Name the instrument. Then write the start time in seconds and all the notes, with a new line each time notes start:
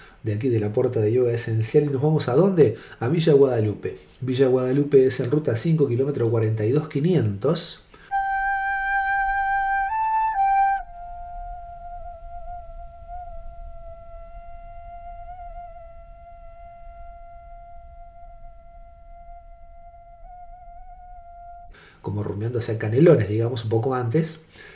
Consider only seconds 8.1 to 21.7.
flute
8.10 G5
9.89 A5
10.34 G5
10.79 F5